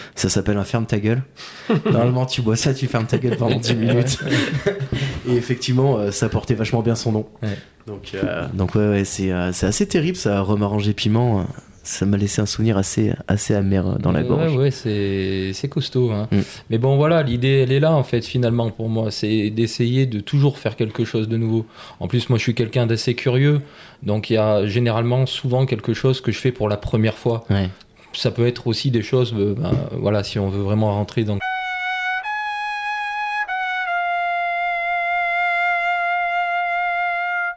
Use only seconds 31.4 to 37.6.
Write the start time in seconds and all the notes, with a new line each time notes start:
31.40 F#5
32.23 G#5
33.47 F#5
33.86 F5